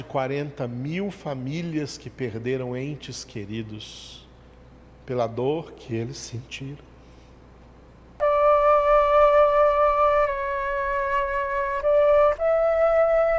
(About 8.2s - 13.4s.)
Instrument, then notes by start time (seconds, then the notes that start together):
flute
8.20 D5
10.26 C#5
11.82 D5
12.38 E5